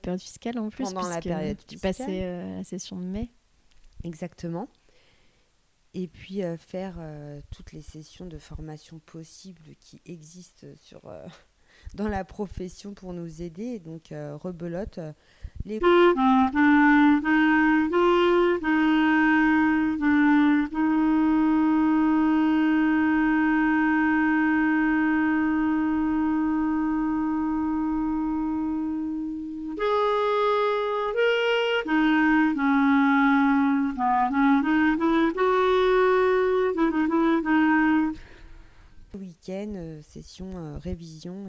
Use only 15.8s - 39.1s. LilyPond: \new Staff \with { instrumentName = "clarinet" } { \time 4/4 \tempo 4 = 86 f'8 c'8 d'4 dis'4 f'4 | dis'2 d'4 dis'4~ | dis'1~ | dis'1~ |
dis'1 | gis'2 ais'4 dis'4 | cis'2 b8 cis'8 dis'8 e'8 | fis'2 e'16 dis'16 e'8 dis'4 | }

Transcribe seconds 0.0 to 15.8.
période fiscale en plus, pendant la période tu passais à la session de mai. Exactement. Et puis faire toutes les sessions de formation possibles qui existent sur, dans la profession pour nous aider. Donc rebelote les